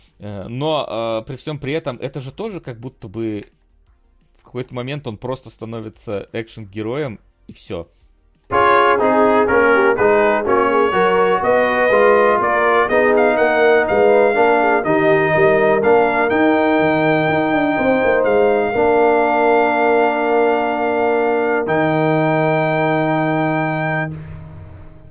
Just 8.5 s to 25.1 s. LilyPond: <<
  \new Staff \with { instrumentName = "trumpet" } { \time 4/4 \tempo 4 = 123 cis''4 gis'4 ais'4 b'4 | cis''2 dis''2 | d''4 dis''8 f''8 fis''4 f''4~ | f''4 dis''2 f''4 |
g''1 | f''1~ | f''2. g''4~ | g''1 | }
  \new Staff \with { instrumentName = "horn" } { \time 4/4 gis'2~ gis'8 g'8 gis'4 | fis'8 gis'8 ais'4 b'2 | ais'4 gis'4 ais'4 b'4 | ais'8 gis'8 g'4 ais'2~ |
ais'2. c''4~ | c''4 ais'2.~ | ais'1~ | ais'1 | }
  \new Staff \with { instrumentName = "trombone" } { \time 4/4 f'4 dis'4 cis'4 dis'4 | cis'4 fis'2 f'4~ | f'4 dis'2. | d'4 dis'2 d'4 |
dis'1~ | dis'4 d'2.~ | d'2. dis'4~ | dis'1 | }
  \new Staff \with { instrumentName = "tuba" } { \time 4/4 cis'4 c'4 ais4 gis4 | ais4 fis4 b4 gis4 | ais4 b4 ais4 gis4 | ais4 dis4 g4 ais4 |
dis'4 dis4 dis'8 d'8 c'8 ais8 | gis4 ais2.~ | ais2. dis4~ | dis1 | }
>>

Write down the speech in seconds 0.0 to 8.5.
Э, но э, при всем при этом это же тоже как будто бы в какой-то момент он просто становится экшен-героем и все.